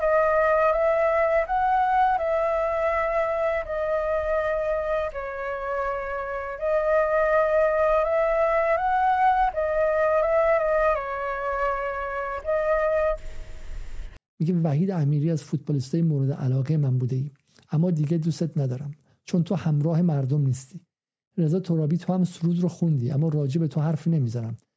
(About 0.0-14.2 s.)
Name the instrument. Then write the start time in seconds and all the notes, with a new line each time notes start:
flute
0.00 D#5
0.72 E5
1.46 F#5
2.18 E5
3.65 D#5
5.12 C#5
6.59 D#5
8.04 E5
8.77 F#5
9.53 D#5
10.21 E5
10.58 D#5
10.95 C#5
12.43 D#5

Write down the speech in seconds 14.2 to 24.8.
میگه وحید امیری از فوتبالیستای مورد علاقه من بوده ای. اما دیگه دوستت ندارم. چون تو همراه مردم نیستی. رضا ترابی تو هم سرود رو خوندی اما راجع به تو حرفی نمی‌زنم.